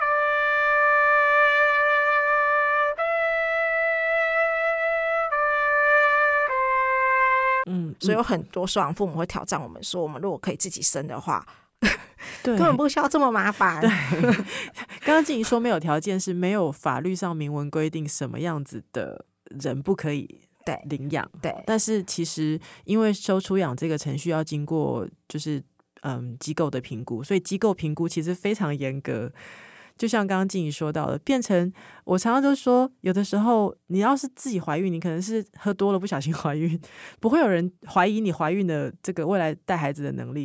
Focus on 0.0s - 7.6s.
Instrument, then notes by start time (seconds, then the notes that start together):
trumpet
0.00 D5
2.97 E5
5.30 D5
6.49 C5